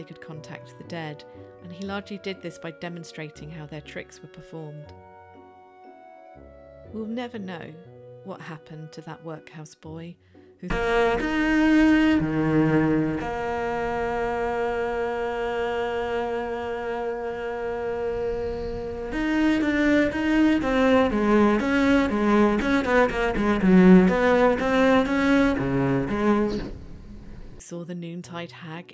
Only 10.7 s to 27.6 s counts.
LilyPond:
\new Staff \with { instrumentName = "cello" } { \time 4/4 \tempo 4 = 121 ais4 dis'2 dis4~ | dis4 ais2.~ | ais1~ | ais1~ |
ais4 dis'4 d'4 dis'4 | c'4 gis4 cis'4 gis4 | cis'8 b8 ais8 gis8 fis4 b4 | c'4 cis'4 cis4 gis4 | }